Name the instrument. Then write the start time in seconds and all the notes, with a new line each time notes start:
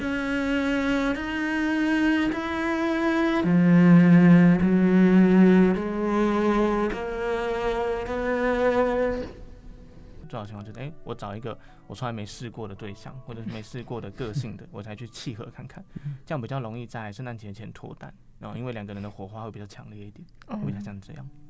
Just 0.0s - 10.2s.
cello
0.00 C#4
1.15 D#4
2.32 E4
3.44 F3
4.61 F#3
5.74 G#3
6.92 A#3
8.06 B3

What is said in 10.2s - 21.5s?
最好的情况就是，哎，我找一个我从来没试过的对象，或者是没试过的个性的， 我才去契合看看，这样比较容易在圣诞节前脱单。然后因为两个人的火花会比较强烈一点，会比较像这样。